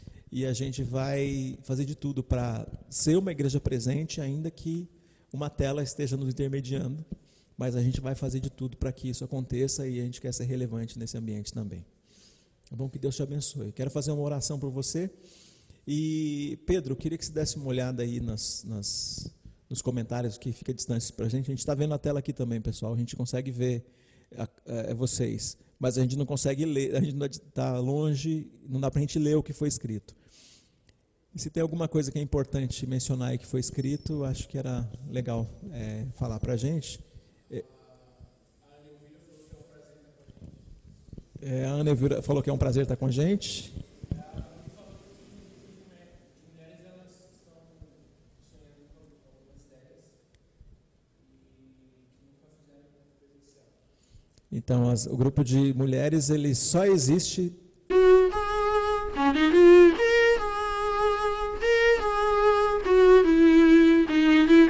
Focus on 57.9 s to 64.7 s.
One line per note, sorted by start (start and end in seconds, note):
57.90 58.31 F#4
58.31 59.13 G#4
59.16 59.34 C#4
59.34 59.52 D#4
59.52 59.93 F4
59.98 60.38 A#4
60.38 61.61 G#4
61.61 61.99 A#4
61.99 62.81 G#4
62.85 63.24 F#4
63.24 64.06 E4
64.08 64.48 D#4
64.48 64.68 E4